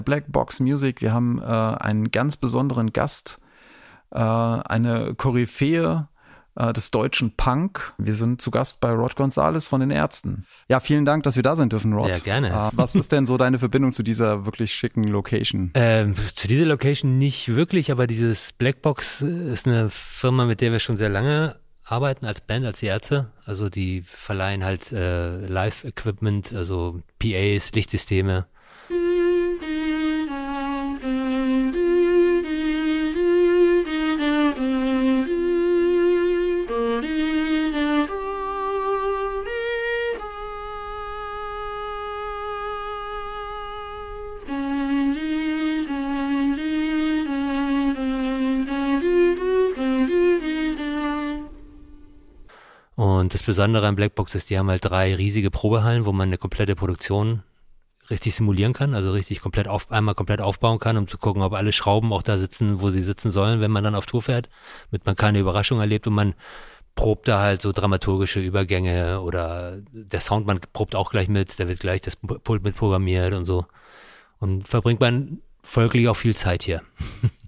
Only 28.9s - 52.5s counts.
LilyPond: \new Staff \with { instrumentName = "viola" } { \time 4/4 \tempo 4 = 85 f'4 dis'4 cis'4 c'4 | f'4 dis'4 f'4 dis'8 d'8 | c'4 f'2 ais8 dis'8~ | dis'8 d'8 g'2 ais'4 |
gis'1~ | gis'2 cis'4 dis'4 | cis'4 dis'4 cis'4 c'4 | cis'8 f'8 fis'8 c'8 f'8 dis'8 d'4 | }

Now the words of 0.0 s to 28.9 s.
Black Box Music. Wir haben äh, einen ganz besonderen Gast, äh, eine Koryphäe äh, des deutschen Punk. Wir sind zu Gast bei Rod Gonzales von den Ärzten. Ja, vielen Dank, dass wir da sind dürfen, Rod. Ja, gerne. Äh, was ist denn so deine Verbindung zu dieser wirklich schicken Location? Ähm, zu dieser Location nicht wirklich, aber dieses Blackbox ist eine Firma, mit der wir schon sehr lange arbeiten als Band, als die Ärzte. Also die verleihen halt äh, Live-Equipment, also PAs, Lichtsysteme.